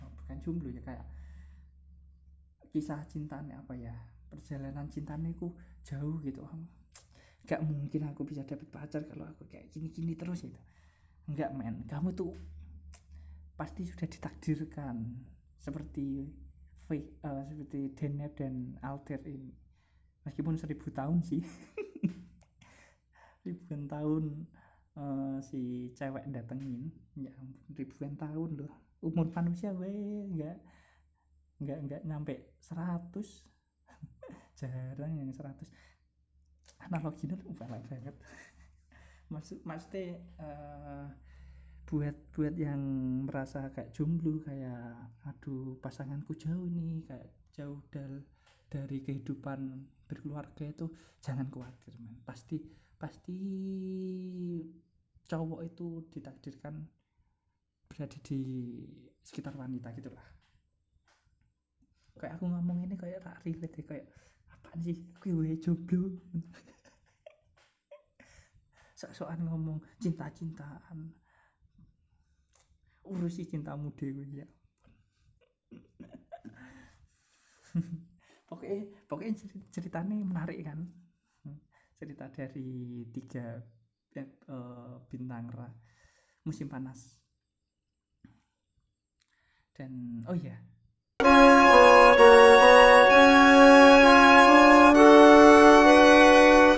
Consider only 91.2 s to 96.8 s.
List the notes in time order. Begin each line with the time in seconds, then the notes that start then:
91.20 C#4 F4 C#5 G#5
91.70 B3
92.16 A#3 F#4 A#5
92.59 B3
93.09 C#4 G#5
94.01 F4
94.46 D4
94.94 F#4 A4 F#5
95.85 B4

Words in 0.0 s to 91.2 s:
bukan jomblo ya kayak kisah cintanya apa ya perjalanan cintanya ku jauh gitu. Gak mungkin aku bisa dapet pacar kalau aku kayak gini-gini terus itu enggak men. Kamu tuh pasti sudah ditakdirkan seperti uh, seperti Deneb dan Alter ini. Meskipun seribu tahun sih. Ribuan tahun uh, si cewek datengin ya ribuan tahun loh. Umur manusia gue nggak nggak nggak nyampe seratus. Jarang yang seratus. Analoginya tuh banget. Maksud maksudnya uh, buat buat yang merasa kayak jomblo kayak aduh pasanganku jauh nih kayak jauh dal dari kehidupan berkeluarga itu jangan khawatir man. Pasti pasti cowok itu ditakdirkan berada di sekitar wanita gitulah kayak aku ngomong ini kayak tak relate kayak apaan sih? Gue jomblo. Sok-sokan ngomong cinta-cintaan. Urusi cintamu dewi ya pokoknya pokoknya ceritanya menarik kan? Cerita dari tiga uh, bintang ra, musim panas. Dan oh ya